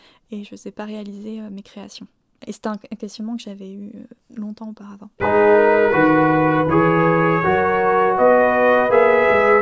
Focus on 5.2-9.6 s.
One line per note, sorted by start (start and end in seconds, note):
5.20 5.93 G#3
5.20 5.92 D#4
5.20 5.55 G#4
5.20 6.68 B4
5.55 5.91 A#4
5.91 6.67 D#3
5.91 6.66 F#4
5.91 7.40 B4
6.68 7.42 E3
6.68 7.43 G#4
6.68 8.16 C#5
7.43 8.18 F#3
7.43 8.90 F#4
7.43 8.17 A#4
8.17 8.89 B3
8.17 9.62 B4
8.17 8.91 D#5
8.89 9.26 A#3
8.89 9.62 G#4
8.89 9.62 E5
9.30 9.62 G#3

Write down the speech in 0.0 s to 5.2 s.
et je sais pas réaliser mes créations et c'était un questionnement que j'avais eu euh, longtemps auparavant.